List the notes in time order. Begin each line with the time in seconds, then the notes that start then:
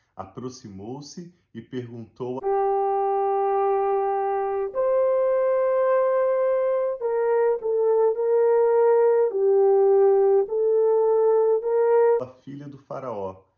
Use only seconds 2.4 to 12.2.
2.41 G4
4.73 C5
7.00 A#4
7.61 A4
8.15 A#4
9.30 G4
10.48 A4
11.62 A#4